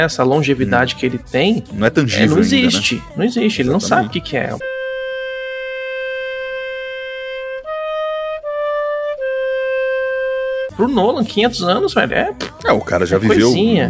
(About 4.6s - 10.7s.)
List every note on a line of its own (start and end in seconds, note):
4.60 7.63 C5
7.63 8.39 D#5
8.42 9.17 D5
9.17 10.69 C5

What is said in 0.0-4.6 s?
Essa longevidade que ele tem, não é é, tangível não ainda, né? existe. Não existe. Ele não sabe o que, que é.